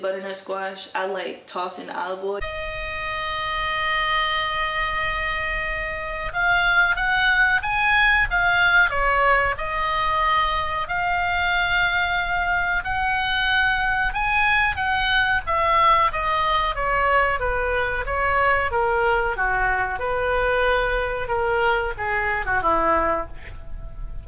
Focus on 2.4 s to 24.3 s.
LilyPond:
\new Staff \with { instrumentName = "oboe" } { \time 4/4 \tempo 4 = 92 dis''1~ | dis''2 f''4 fis''4 | gis''4 f''4 cis''4 dis''4~ | dis''4 f''2. |
fis''2 gis''4 fis''4 | e''4 dis''4 cis''4 b'4 | cis''4 ais'4 fis'4 b'4~ | b'4 ais'4 gis'8. fis'16 e'4 | }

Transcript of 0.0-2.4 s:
butternut squash, I like toss in olive oil,